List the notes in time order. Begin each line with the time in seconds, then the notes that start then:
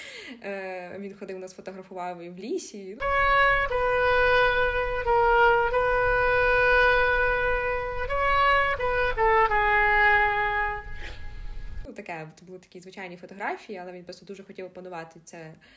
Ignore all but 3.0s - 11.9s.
3.00 C#5
3.69 B4
5.05 A#4
5.71 B4
8.08 C#5
8.78 B4
9.16 A4
9.49 G#4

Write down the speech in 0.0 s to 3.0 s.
Е, Він ходив нас фотографував і в лісі.